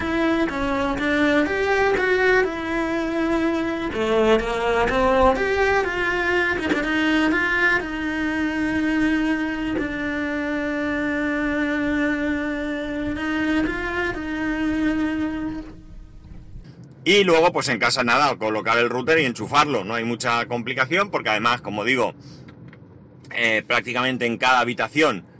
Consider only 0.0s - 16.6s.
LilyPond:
\new Staff \with { instrumentName = "cello" } { \time 4/4 \tempo 4 = 123 e'4 cis'4 d'4 g'4 | fis'4 e'2. | a4 ais4 c'4 g'4 | f'4. dis'16 d'16 dis'4 f'4 |
dis'1 | d'1~ | d'2. dis'4 | f'4 dis'2. | }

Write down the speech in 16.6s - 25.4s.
Y luego, pues en casa nada, colocar el router y enchufarlo. No hay mucha complicación porque además, como digo, eh, prácticamente en cada habitación